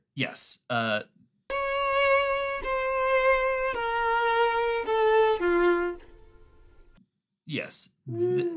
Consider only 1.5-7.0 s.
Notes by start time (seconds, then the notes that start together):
1.50 C#5
2.64 C5
3.74 A#4
4.85 A4
5.39 F4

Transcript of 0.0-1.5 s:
Yes. Uh,